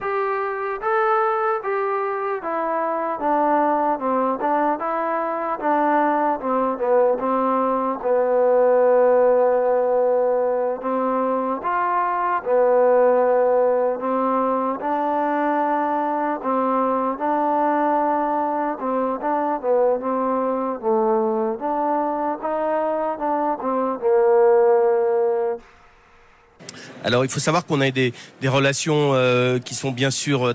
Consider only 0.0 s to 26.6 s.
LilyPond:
\new Staff \with { instrumentName = "trombone" } { \time 4/4 \tempo 4 = 75 g'4 a'4 g'4 e'4 | d'4 c'8 d'8 e'4 d'4 | c'8 b8 c'4 b2~ | b4. c'4 f'4 b8~ |
b4. c'4 d'4.~ | d'8 c'4 d'2 c'8 | d'8 b8 c'4 a4 d'4 | dis'4 d'8 c'8 ais2 | }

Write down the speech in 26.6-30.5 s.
Alors il faut savoir qu'on a des, des relations euh, qui sont bien sûr euh,